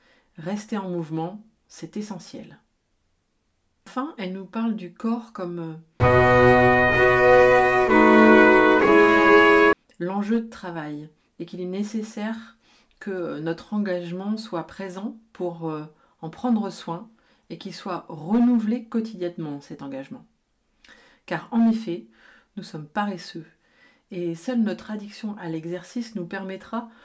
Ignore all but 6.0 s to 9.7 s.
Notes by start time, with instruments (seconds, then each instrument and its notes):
6.00 double bass B2, saxophone B3, violin F#4, trumpet D#5
6.95 double bass B3, saxophone F#4, violin B4
7.87 double bass A3, saxophone D#4, violin F#4, trumpet B4
8.80 double bass G#3, saxophone E4, violin G#4, trumpet C#5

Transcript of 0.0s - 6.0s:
Rester en mouvement, c'est essentiel. Enfin, elle nous parle du corps comme euh,